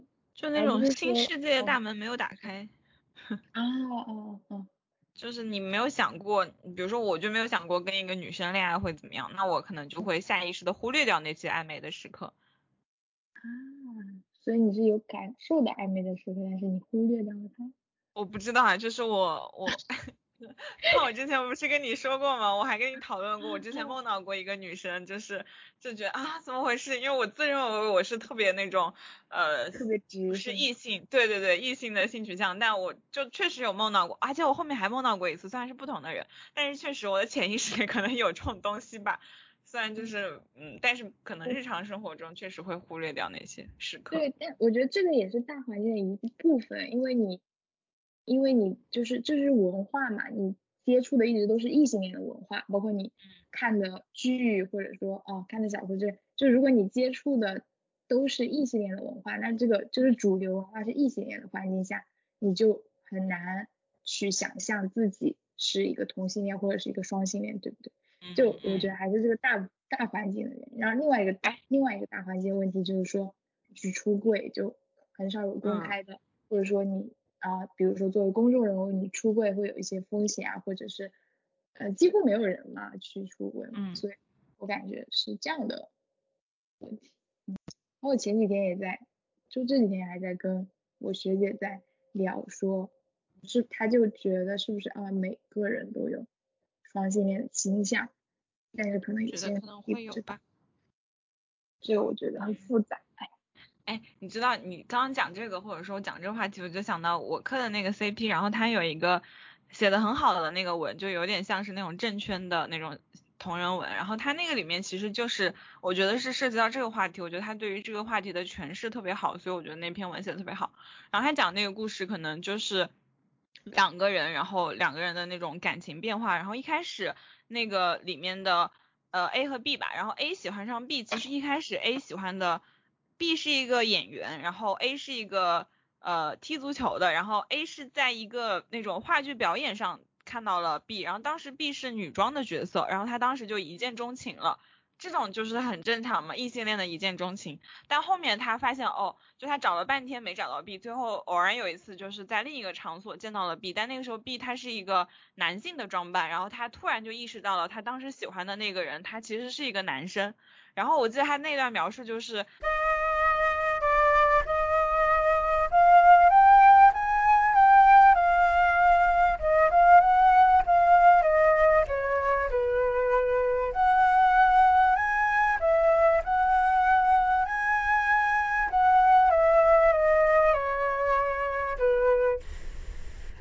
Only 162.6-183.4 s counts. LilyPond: \new Staff \with { instrumentName = "flute" } { \time 4/4 \tempo 4 = 97 dis''2 d''4 dis''4~ | dis''4 f''4 g''4 gis''4 | g''4 f''2 dis''8 f''8 | fis''4 f''4 dis''4 cis''4 |
b'2 fis''2 | gis''4 e''4 fis''2 | gis''2 fis''4 e''4 | dis''4 cis''2 b'4 | }